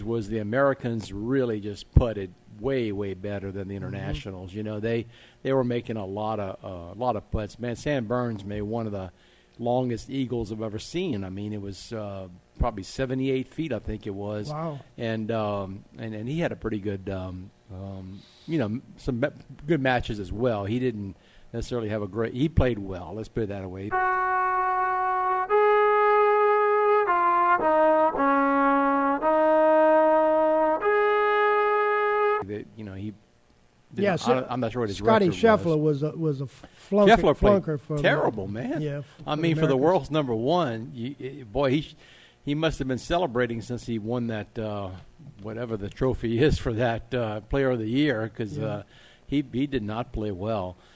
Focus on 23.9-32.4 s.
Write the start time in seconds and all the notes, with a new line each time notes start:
23.91 F#4
25.49 G#4
27.06 F4
27.60 D#4
28.16 C#4
29.21 D#4
30.81 G#4